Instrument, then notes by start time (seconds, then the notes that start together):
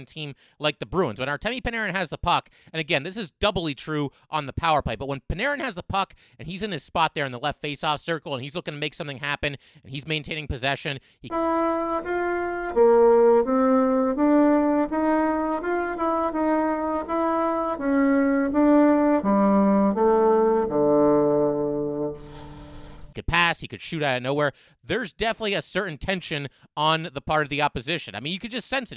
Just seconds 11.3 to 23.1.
bassoon
11.30 E4
12.04 F4
12.74 A#3
13.44 C4
14.15 D4
14.90 D#4
15.61 F4
15.97 E4
16.32 D#4
17.07 E4
17.78 C#4
18.52 D4
19.23 G3
19.94 A3
20.68 D3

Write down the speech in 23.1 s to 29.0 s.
could pass, he could shoot out of nowhere. There's definitely a certain tension on the part of the opposition. I mean, you could just sense it.